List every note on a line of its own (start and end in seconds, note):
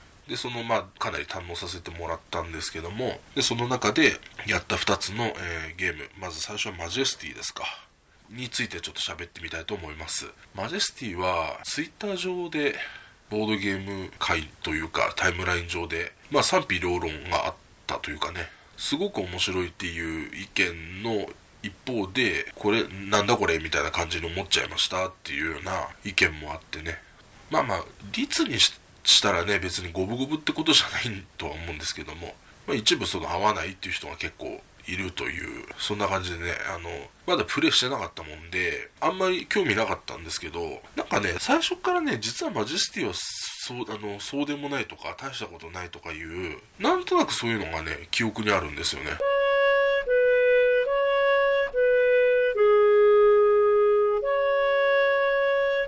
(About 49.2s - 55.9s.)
49.20 50.03 C#5
50.06 50.86 B4
50.86 51.69 C#5
51.73 52.55 B4
52.55 54.22 G#4
54.22 55.87 C#5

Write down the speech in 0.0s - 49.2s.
で、その、まあ、かなり堪能させてもらったんですけども、で、その中でやった2つの、えーゲーム、まず最初はマジェスティですか。についてちょっと喋ってみたいと思います。マジェスティは、ツイッター上で、ボードゲーム会というか、タイムライン上で、まあ賛否両論があったというかね、すごく面白いっていう意見の一方で、これ、なんだこれみたいな感じに思っちゃいましたっていうような意見もあってね。まあまあ、率にしたらね、別に五分五分ってことじゃないとは思うんですけども、まあ一部その合わないっていう人が結構いるという、そんな感じでね、あの、まだプレイしてなかったもんで、あんまり興味なかったんですけど、なんかね、最初からね、実はマジェスティはそう、あの、そうでもないとか、大したことないとかいう、なんとなくそういうのがね、記憶にあるんですよね。